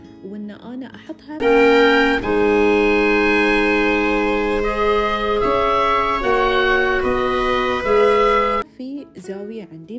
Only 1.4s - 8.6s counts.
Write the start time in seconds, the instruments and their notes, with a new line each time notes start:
1.40 tuba A#3, clarinet C#4, viola A#4, oboe G5
2.21 tuba G#3, clarinet D#4, viola C5, oboe G#5
4.63 clarinet G#4, oboe D#5
5.40 tuba C#4, viola C#5, oboe E5
6.20 tuba A#3, clarinet F#4, oboe F#5
7.00 tuba B3, viola B4, oboe D#5
7.84 tuba G#3, clarinet G#4, oboe E5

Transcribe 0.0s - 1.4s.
وإن أنا أحطها